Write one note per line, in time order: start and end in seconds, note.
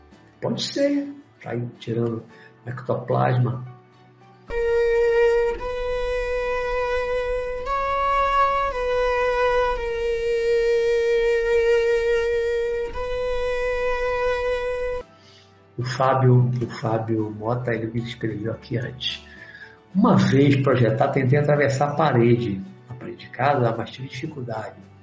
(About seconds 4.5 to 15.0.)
4.50 5.55 A#4
5.59 7.66 B4
7.66 8.71 C#5
8.71 9.76 B4
9.76 12.92 A#4
12.93 15.01 B4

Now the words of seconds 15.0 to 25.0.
o Fábio, o Fábio Mota, ele me escreveu aqui antes. Uma vez projetado, tentei atravessar a parede, a parede de casa, mas tive dificuldade.